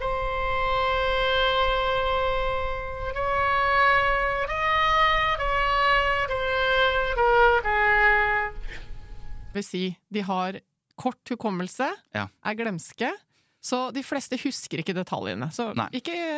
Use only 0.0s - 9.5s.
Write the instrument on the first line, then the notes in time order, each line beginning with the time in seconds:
oboe
0.00 C5
3.14 C#5
4.48 D#5
5.38 C#5
6.28 C5
7.16 A#4
7.63 G#4